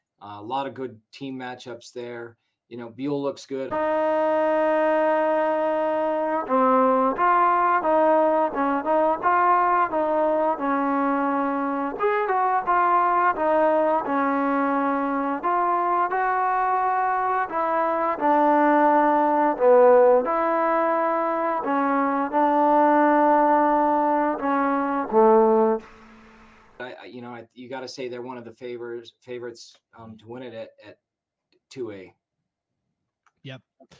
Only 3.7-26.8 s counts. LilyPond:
\new Staff \with { instrumentName = "trombone" } { \time 4/4 \tempo 4 = 87 dis'1 | c'4 f'4 dis'4 cis'8 dis'8 | f'4 dis'4 cis'2 | gis'8 fis'8 f'4 dis'4 cis'4~ |
cis'4 f'4 fis'2 | e'4 d'2 b4 | e'2 cis'4 d'4~ | d'2 cis'4 a4 | }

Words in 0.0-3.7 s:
A lot of good team matchups there you know, Buhl looks good.